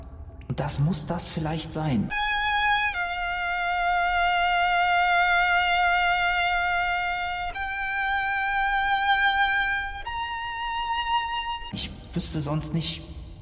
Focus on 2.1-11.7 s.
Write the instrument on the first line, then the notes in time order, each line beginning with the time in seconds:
violin
2.10 G#5
2.93 F5
7.54 G5
10.04 A#5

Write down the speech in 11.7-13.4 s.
Ich wüsste sonst nicht,